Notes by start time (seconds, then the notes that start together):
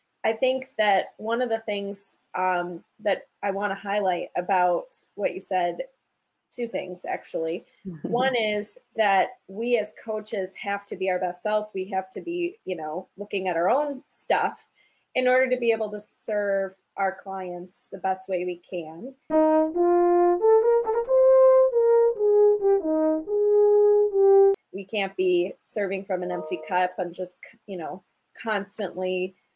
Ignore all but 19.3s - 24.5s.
19.30 D#4
19.74 F4
20.40 A4
20.62 A#4
20.85 A4
20.93 A#4
21.07 C5
21.71 A#4
22.16 G#4
22.60 G4
22.79 D#4
23.26 G#4
24.11 G4